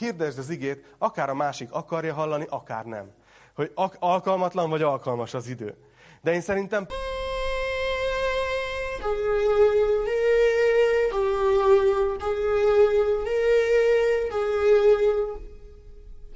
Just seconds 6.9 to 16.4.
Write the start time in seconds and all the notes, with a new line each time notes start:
6.90 C5
9.01 G#4
10.06 A#4
11.11 G4
12.20 G#4
13.25 A#4
14.30 G#4